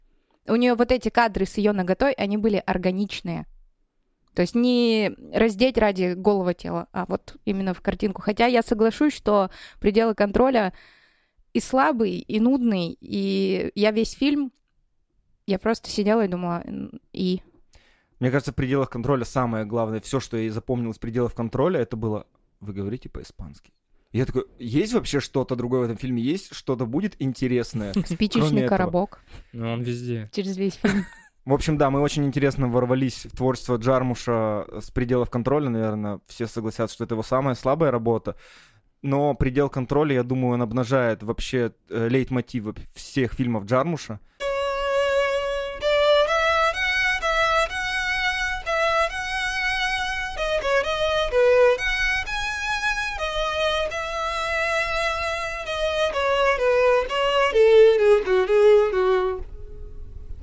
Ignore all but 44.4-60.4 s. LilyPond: \new Staff \with { instrumentName = "violin" } { \time 4/4 \tempo 4 = 128 cis''2. d''4 | e''4 fis''4 e''4 fis''4~ | fis''4 e''4 fis''2~ | fis''8. dis''8 cis''8 dis''4 b'4 fis''16~ |
fis''8. gis''2 dis''4~ dis''16~ | dis''16 e''2.~ e''8. | dis''4 cis''4 b'4 cis''4 | a'4 gis'8 fis'8 gis'4 fis'4 | }